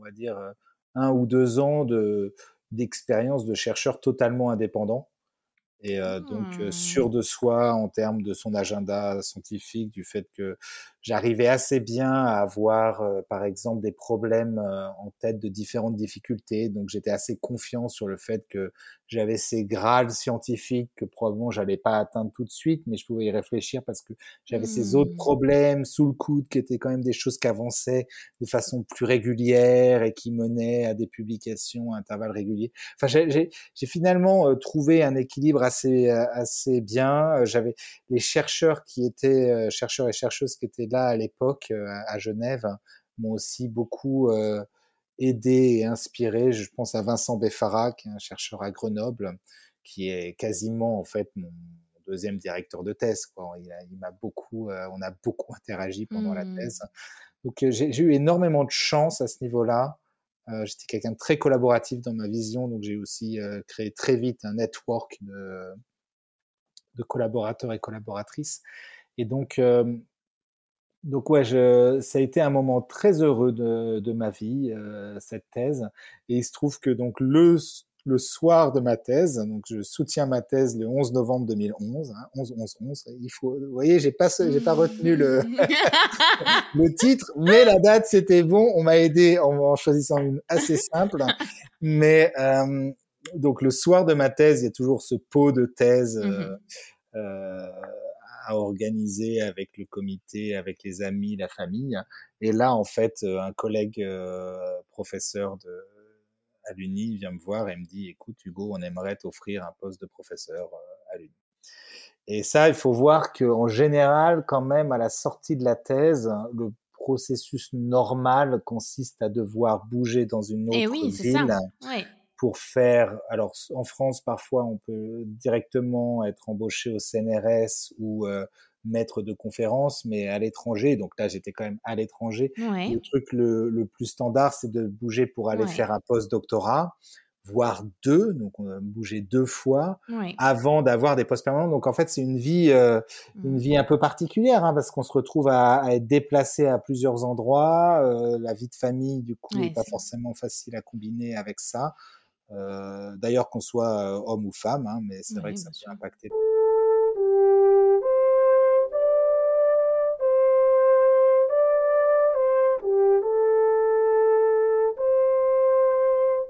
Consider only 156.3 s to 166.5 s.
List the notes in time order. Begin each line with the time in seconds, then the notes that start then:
156.30 A4
157.15 G4
158.01 C5
158.91 D5
160.19 C5
161.49 D5
162.34 C5
162.82 G4
163.22 A4
164.96 C5